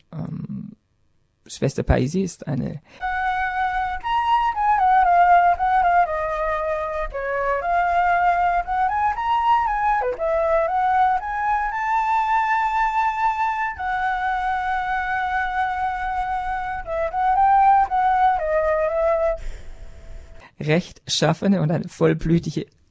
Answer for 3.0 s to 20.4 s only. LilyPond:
\new Staff \with { instrumentName = "flute" } { \time 4/4 \tempo 4 = 117 fis''2 ais''4 gis''8 fis''8 | f''4 fis''8 f''8 dis''2 | cis''4 f''2 fis''8 gis''8 | ais''4 gis''8. b'16 e''4 fis''4 |
gis''4 a''2.~ | a''4 fis''2.~ | fis''2. e''8 fis''8 | g''4 fis''4 dis''4 e''4 | }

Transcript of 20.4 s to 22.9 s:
rechtschaffene und eine vollblütige